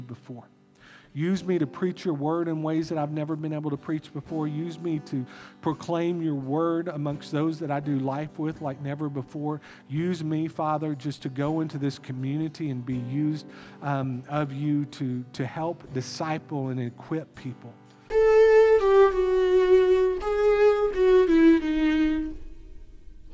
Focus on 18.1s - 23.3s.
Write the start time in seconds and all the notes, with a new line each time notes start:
18.10 A4
18.80 G4
19.12 F#4
20.21 G#4
20.94 F#4
21.27 E4
21.60 D#4